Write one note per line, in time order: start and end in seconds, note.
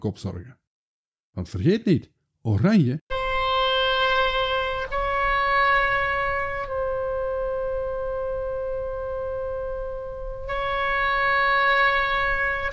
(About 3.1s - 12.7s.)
3.10 4.87 C5
4.90 6.67 C#5
6.67 10.47 C5
10.47 12.71 C#5